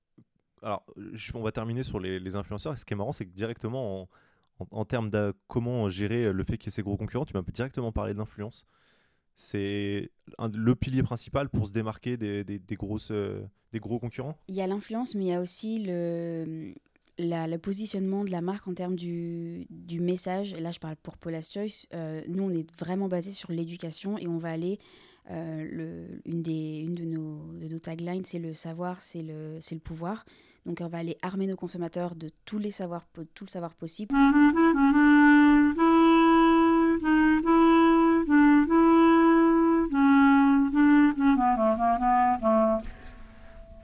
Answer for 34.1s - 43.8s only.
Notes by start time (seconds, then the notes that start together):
34.10 C#4
34.31 D4
34.52 E4
34.73 C#4
34.91 D4
35.75 E4
36.99 D#4
37.43 E4
38.25 D4
38.66 E4
39.89 C#4
40.71 D4
41.15 C#4
41.36 B3
41.55 A3
41.76 A#3
41.97 B3
42.39 A3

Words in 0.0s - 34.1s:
alors, on va terminer sur les, influenceurs. Et ce qui est marrant, c'est que directement, en, termes de comment gérer le fait qu'il y ait ces gros concurrents, tu m'as directement parlé d'influence c'est le pilier principal pour se démarquer des, grosses, euh, des gros concurrents Il y a l'influence, mais il y a aussi le, positionnement de la marque en termes du, message. Là, je parle pour Paula's Choice. Euh, nous, on est vraiment basé sur l'éducation et on va aller. Euh, une, des, une de nos, de nos taglines, c'est le savoir, c'est le, le pouvoir. Donc, on va aller armer nos consommateurs de tous les savoirs, tout le savoir possible